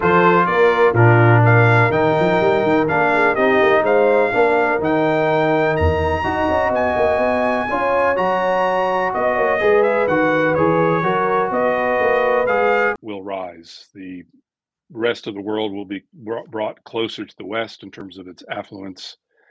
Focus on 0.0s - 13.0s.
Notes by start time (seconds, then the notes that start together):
0.00 F3 F4 A4 C5
0.46 A#3 A#4 D5
0.93 A#2 D4 F4 A#4
1.43 A#4 F5
1.90 D#3 D#4 G5
2.19 F3
2.40 G3
2.62 D#3
2.88 A#3 D4 F5
3.13 G#4
3.33 C4 D#4 G4 D#5
3.62 A#3
3.82 G#3 C5 F5
4.32 A#3 D4 A#4
4.79 D#3 D#4 G5
5.76 E2 A#5
6.23 D#4 F#4 D#5
6.48 C#4
6.69 B3 G#5
6.96 A#3
7.17 B3
7.69 C#4 F4 C#5
8.15 F#3 F#4 A#5
9.13 B3 D#5
9.35 A#3 C#5
9.59 G#3 G#4 B4
9.82 E5
10.07 D#3 F#4 F#5
10.54 E3 G#4 C#5
11.02 F#3 F#4 A#4
11.51 B3 B4 D#5
12.00 A#3
12.46 G#3 G#4 F5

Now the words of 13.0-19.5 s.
will rise. The rest of the world will be brought closer to the West in terms of its affluence.